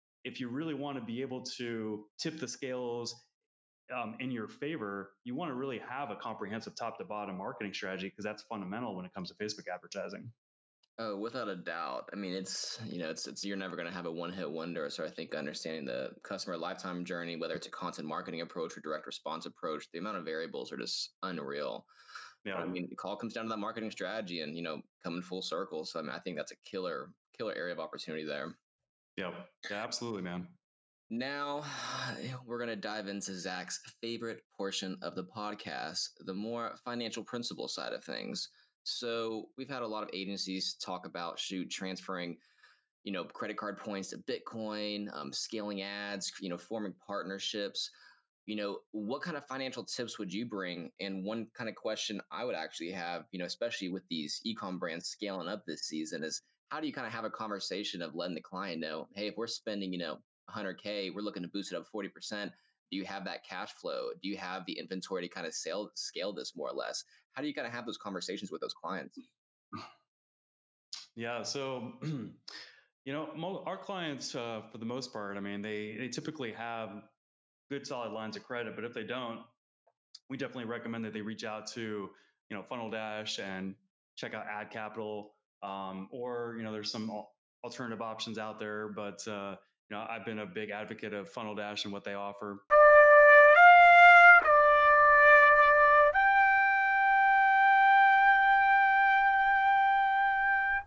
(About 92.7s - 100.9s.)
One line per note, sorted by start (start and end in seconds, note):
92.70 93.55 D5
93.55 94.41 F5
94.44 96.12 D5
96.12 100.84 G5